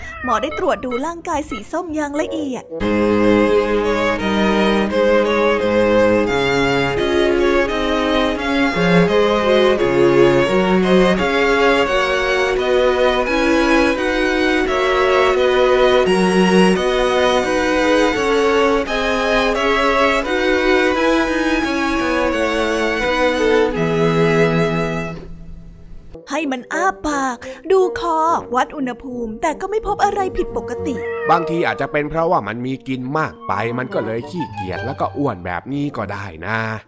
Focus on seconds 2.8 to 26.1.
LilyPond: <<
  \new Staff \with { instrumentName = "violin" } { \time 4/4 \tempo 4 = 86 c''4. cis''8 dis''4 c''8 cis''8 | c''4 f''4 dis''8 cis''8 dis''4 | f''4 dis''4 cis''4. dis''8 | f''4 fis''4 dis''4 gis''4 |
fis''4 e''4 dis''4 ais''4 | fis''2. gis''4 | e''4 fis''4 gis''2 | fis''2 e''2 | }
  \new Staff \with { instrumentName = "violin" } { \time 4/4 gis'2 ais'4 gis'4~ | gis'1~ | gis'8 cis''8 c''4 gis'4 ais'8 c''8 | cis''2 b'2~ |
b'4 cis''4 b'4 ais'4 | dis''4 b'4 cis''4 dis''4 | cis''4 b'2 cis''4~ | cis''4 b'8 a'8 gis'2 | }
  \new Staff \with { instrumentName = "viola" } { \time 4/4 dis'1~ | dis'4 cis'4 f'4 dis'4 | cis'8 gis'4 fis'8 f'4 fis'4 | gis'4 fis'2 e'4 |
fis'1~ | fis'4. gis'8 a'4 gis'4~ | gis'4 fis'4 e'2~ | e'4 dis'4 b2 | }
  \new Staff \with { instrumentName = "cello" } { \time 4/4 gis,4 gis4 g4 gis4 | gis,4 cis4 cis'4 c'4 | cis'8 f8 gis4 cis4 fis4 | cis'4 ais4 b4 cis'4 |
dis'4 ais4 b4 fis4 | b4 dis'4 cis'4 c'4 | cis'4 dis'4 e'8 dis'8 cis'8 b8 | a4 b4 e2 | }
>>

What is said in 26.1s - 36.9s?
ให้มันอ้าปากดูคอวัดอุณหภูมิ แต่ก็ไม่พบอะไรผิดปกติบางทีอาจจะเป็นเพราะว่ามันมีกินมากไป มันก็เลยขี้เกียจแล้วก็อ้วนแบบนี้ก็ได้นะ